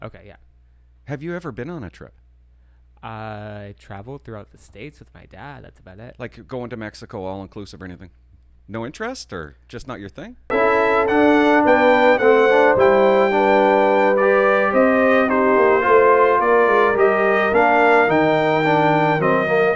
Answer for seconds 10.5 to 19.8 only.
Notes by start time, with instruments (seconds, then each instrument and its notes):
10.50 tuba C#4, trombone E4, horn A4, trumpet E5
11.07 trombone D4, tuba D4, trumpet F#5
11.64 tuba B3, horn B4, trumpet G5
12.18 tuba A3, trombone C4, horn C5, trumpet F#5
12.49 trombone D4
12.76 tuba G3, trombone E4, trumpet G5
13.31 trombone D4, horn B4
14.16 trombone G4, trumpet D5
14.71 tuba C4, horn C5, trumpet D#5
15.28 trombone D#4, horn G4, trumpet C5
15.57 tuba A#3
15.81 tuba A3, trombone F4, horn C5
16.39 tuba A#3, horn A#4, trumpet D5
16.66 tuba G#3
16.95 tuba G3, trombone G4, trumpet D#5
17.52 tuba A#3, trombone D4, trumpet F5
18.07 tuba D#3, trombone D#4, trumpet G5
18.64 trombone D4
19.19 tuba F#3, trombone C4, trumpet D#5
19.46 trombone A#3